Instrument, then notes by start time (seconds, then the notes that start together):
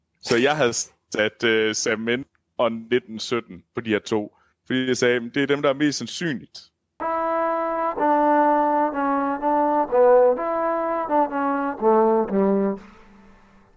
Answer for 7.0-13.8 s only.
trombone
7.00 E4
7.98 D4
8.92 C#4
9.40 D4
9.90 B3
10.36 E4
11.08 D4
11.29 C#4
11.80 A3
12.29 G3